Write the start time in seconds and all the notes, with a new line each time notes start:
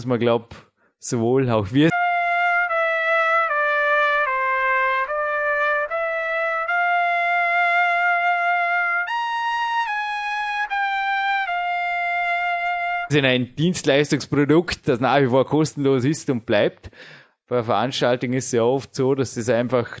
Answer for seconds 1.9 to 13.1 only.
1.90 F5
2.69 E5
3.49 D5
4.26 C5
5.07 D5
5.90 E5
6.67 F5
9.07 A#5
9.86 G#5
10.69 G5
11.47 F5